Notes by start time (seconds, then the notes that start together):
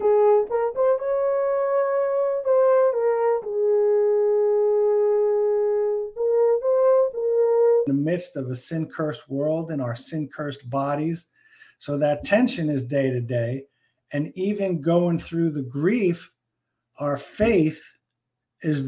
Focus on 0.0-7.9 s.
0.00 G#4
0.50 A#4
0.75 C5
0.98 C#5
2.44 C5
2.93 A#4
3.42 G#4
6.16 A#4
6.61 C5
7.13 A#4